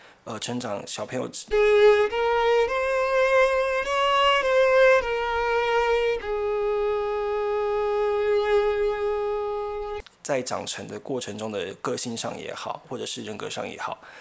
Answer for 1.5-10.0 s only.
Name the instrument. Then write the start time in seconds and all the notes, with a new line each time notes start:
violin
1.50 G#4
2.09 A#4
2.68 C5
3.85 C#5
4.42 C5
5.01 A#4
6.21 G#4